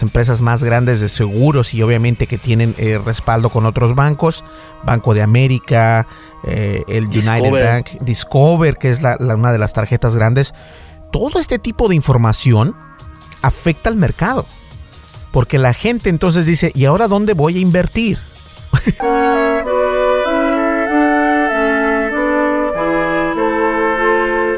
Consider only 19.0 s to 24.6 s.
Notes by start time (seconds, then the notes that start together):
19.00 A#3 C#4 C#5 F#5
19.33 E5
19.61 B3 F#4 B4 D5
20.24 C#4 E4 E5
20.55 A4
20.86 D4 F#5
21.48 A3 C#4 E5
22.09 B3 D4 D5
22.74 E3 E4 G#4
23.34 A3 A4 C5
23.96 F4